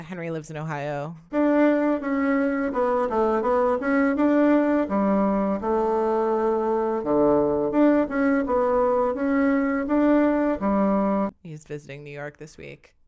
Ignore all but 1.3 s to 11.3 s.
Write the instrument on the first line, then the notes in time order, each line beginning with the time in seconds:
bassoon
1.32 D4
2.00 C#4
2.73 B3
3.09 A3
3.42 B3
3.80 C#4
4.16 D4
4.88 G3
5.61 A3
7.03 D3
7.71 D4
8.09 C#4
8.46 B3
9.14 C#4
9.87 D4
10.60 G3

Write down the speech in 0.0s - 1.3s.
Henry lives in Ohio.